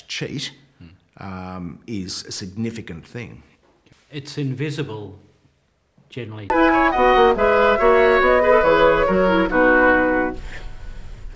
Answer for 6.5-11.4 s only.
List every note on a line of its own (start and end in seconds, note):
6.50 6.93 E4
6.50 6.95 E4
6.50 6.71 B4
6.50 6.90 G#5
6.72 6.91 C#5
6.90 7.15 B3
6.90 7.35 F#4
6.90 7.33 D#5
6.90 7.33 F#5
7.15 7.35 A#3
7.35 7.78 G#3
7.35 7.77 G#4
7.35 7.78 B4
7.35 8.21 E5
7.78 8.20 A#3
7.78 8.41 F#4
7.78 8.42 C#5
8.20 8.62 B3
8.20 8.63 D#5
8.41 8.51 G#4
8.41 9.06 B4
8.51 8.62 A4
8.62 9.05 E3
8.62 9.07 G#4
8.62 9.48 C#5
9.06 9.50 F#3
9.06 9.28 F#4
9.06 9.49 A#4
9.28 9.48 E4
9.48 10.35 B2
9.48 10.33 D#4
9.48 10.35 F#4
9.48 10.36 B4